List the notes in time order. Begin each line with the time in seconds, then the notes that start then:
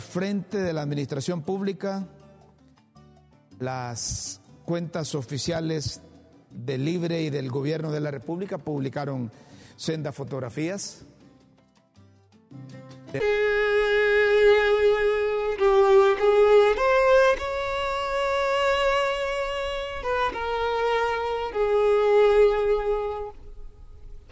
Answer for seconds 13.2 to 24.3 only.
13.20 G#4
15.58 G4
16.19 G#4
16.76 C5
17.38 C#5
20.02 B4
20.33 A#4
21.51 G#4